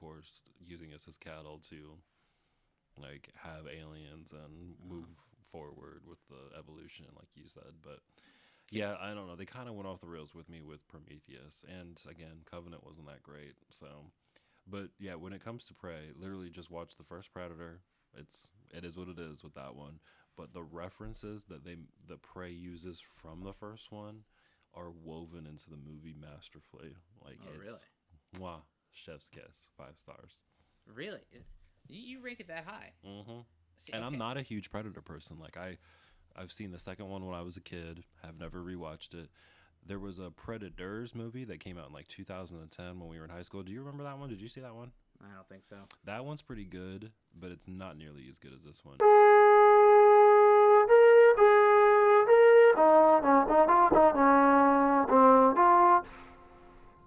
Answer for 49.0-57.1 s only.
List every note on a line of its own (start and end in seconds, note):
49.00 50.87 G#4
50.88 51.35 A#4
51.37 52.27 G#4
52.27 52.74 A#4
52.76 53.22 D#4
53.22 53.46 C#4
53.48 53.67 D#4
53.67 53.91 F4
53.93 54.14 D#4
54.14 55.08 C#4
55.09 55.55 C4
55.55 56.02 F4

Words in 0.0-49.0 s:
course using us as cattle to like have aliens and mm-hmm. move forward with the evolution, like you said. But yeah, I don't know. They kind of went off the rails with me with Prometheus, and again, Covenant wasn't that great. So, but yeah, when it comes to Prey, literally just watch the first Predator. It's it is what it is with that one. But the references that they the Prey uses from the first one are woven into the movie masterfully. Like Oh, it's really? Mwah, chef's kiss, five stars. Really? You, rank it that high? Mm-hmm. See, And I'm not a huge Predator person. Like I, I've seen the second one when I was a kid. Have never rewatched it. There was a Predators movie that came out in like 2010 when we were in high school. Do you remember that one? Did you see that one? I don't think so. That one's pretty good, but it's not nearly as good as this one.